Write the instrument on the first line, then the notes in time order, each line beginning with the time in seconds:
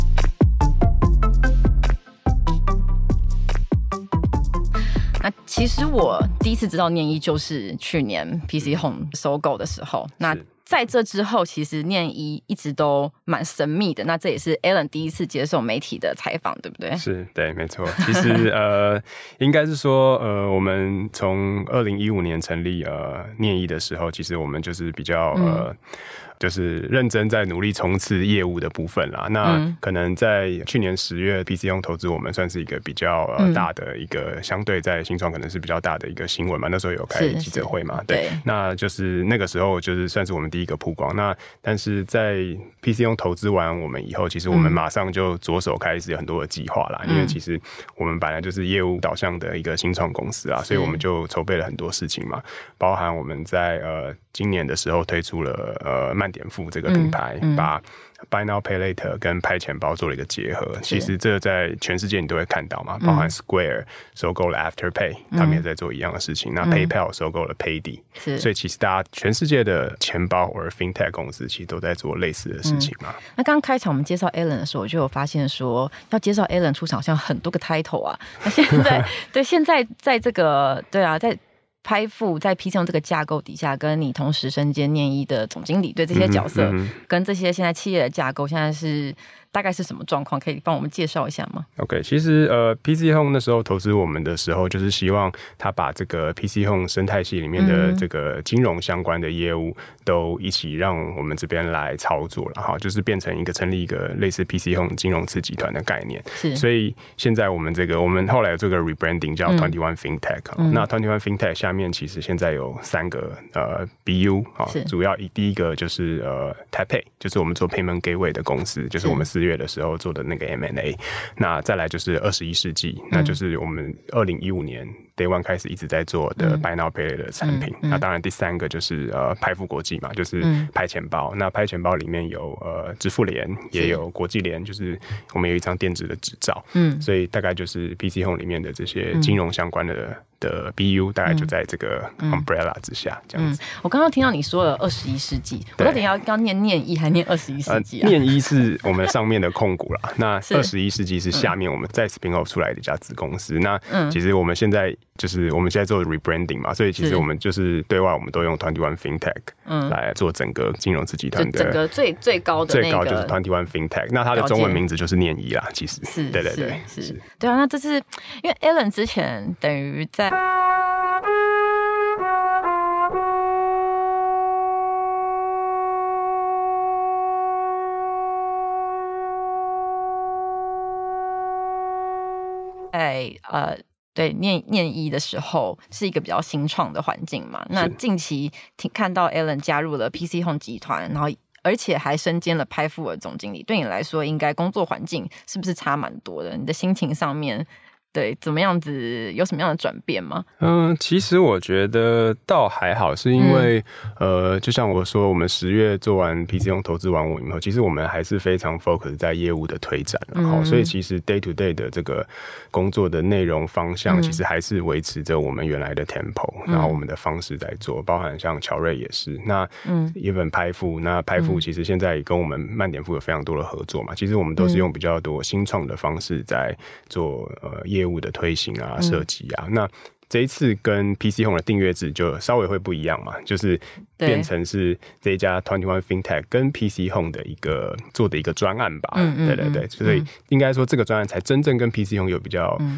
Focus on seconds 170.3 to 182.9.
trombone
170.30 F#4
171.24 G#4
172.18 F#4
172.63 F4
173.12 F#4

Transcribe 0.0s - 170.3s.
其实我第一次知道念一就是去年 PChome 收购的时候，那 在这之后，其实念一一直都蛮神秘的。那这也是 Alan 第一次接受媒体的采访，对不对？是对，没错。其实呃，应该是说呃，我们从二零一五年成立呃念一的时候，其实我们就是比较呃。嗯就是认真在努力冲刺业务的部分啦。那可能在去年十月，PChome 投资我们算是一个比较呃大的一个，相对在新创可能是比较大的一个新闻嘛。那时候有开记者会嘛？对。那就是那个时候就是算是我们第一个曝光。那但是在 PChome 投资完我们以后，其实我们马上就着手开始很多的计划啦。因为其实我们本来就是业务导向的一个新创公司啊，所以我们就筹备了很多事情嘛，包含我们在呃今年的时候推出了呃慢点付这个品牌，嗯嗯、把 Buy Now Pay Later 跟拍钱包做了一个结合。其实这在全世界你都会看到嘛，包含 Square 收购了 Afterpay，、嗯、他们也在做一样的事情。嗯、那 PayPal 收购了 Paidy，是所以其实大家全世界的钱包或者 FinTech 公司其实都在做类似的事情嘛。嗯、那刚开场我们介绍 Alan 的时候，我就有发现说，要介绍 Alan 出场，好像很多个 title 啊。那现在 对现在在这个对啊，在。拍付在 PChome 这个架构底下，跟你同时身兼念一的总经理，对这些角色，嗯嗯、跟这些现在企业的架构，现在是。大概是什么状况？可以帮我们介绍一下吗？OK，其实呃，PChome 那时候投资我们的时候，就是希望他把这个 PChome 生态系里面的这个金融相关的业务都一起让我们这边来操作了哈，就是变成一个成立一个类似 PChome 金融次集团的概念。是，所以现在我们这个我们后来有这个 rebranding 叫 Twenty One FinTech，嗯。那 Twenty One FinTech 下面其实现在有三个呃 BU 啊，主要以第一个就是呃 TapPay，就是我们做 Payment Gateway 的公司，就是我们是。月的时候做的那个 M&A，那再来就是二十一世纪，嗯、那就是我们二零一五年 Day One 开始一直在做的 Buy Now Pay 的产品。那当然第三个就是呃拍付国际嘛，就是拍钱包。嗯、那拍钱包里面有呃支付联，也有国际联，就是我们有一张电子的执照。嗯，所以大概就是 PChome 里面的这些金融相关的。的 BU 大概就在这个 umbrella 之下，这样子。我刚刚听到你说了二十一世纪，我到底要要念念一还念二十一世纪啊？念一是我们上面的控股啦，那二十一世纪是下面我们再 spin off 出来的一家子公司。那 其实我们现在就是我们现在做 rebranding 嘛，所以其实我们就是对外我们都用 Twenty One FinTech 来做整个金融资集团的整个最最高的最高就是 Twenty One FinTech，那它的中文名字就是念一啦，其实。是对对对是，对啊，那这是 因为 Alan 之前等于在。